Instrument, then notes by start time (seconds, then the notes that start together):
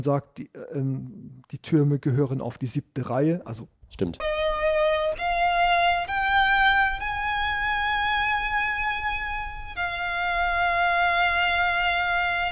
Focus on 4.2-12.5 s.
violin
4.20 D#5
5.18 F5
6.07 G5
6.99 G#5
9.76 F5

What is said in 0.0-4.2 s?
sagt, die, ähm, die Türme gehören auf die siebte Reihe, also Stimmt.